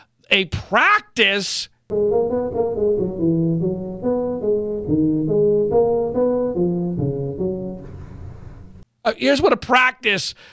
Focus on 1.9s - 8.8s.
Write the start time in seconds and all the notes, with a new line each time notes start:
1.90 G#3
2.11 A#3
2.30 B3
2.54 A#3
2.75 G#3
2.98 F#3
3.18 E3
3.60 F#3
4.02 B3
4.41 G#3
4.87 D#3
5.27 G#3
5.71 A#3
6.14 B3
6.55 F3
6.97 C#3
7.38 F#3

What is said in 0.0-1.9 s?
a practice.